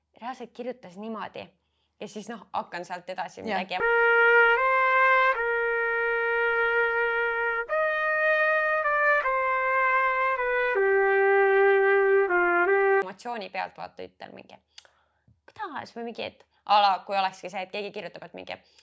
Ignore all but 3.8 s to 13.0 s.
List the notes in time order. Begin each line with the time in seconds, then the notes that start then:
3.80 A#4
4.57 C5
5.35 A#4
7.68 D#5
8.83 D5
9.23 C5
10.37 B4
10.75 G4
12.28 F4
12.66 G4